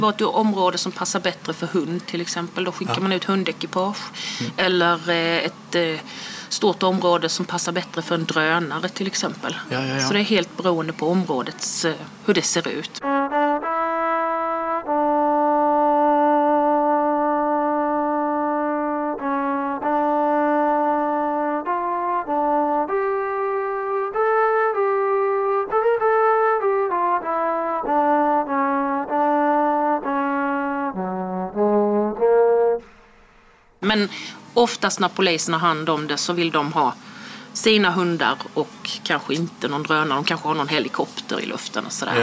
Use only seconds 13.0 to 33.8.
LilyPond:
\new Staff \with { instrumentName = "trombone" } { \time 4/4 \tempo 4 = 97 cis'8 d'8 e'2 d'4~ | d'1~ | d'2 cis'4 d'4~ | d'2 f'4 d'4 |
g'2 a'4 g'4~ | g'8 a'16 ais'16 a'4 g'8 f'8 e'4 | d'4 cis'4 d'4. cis'8~ | cis'4 fis4 gis4 ais4 | }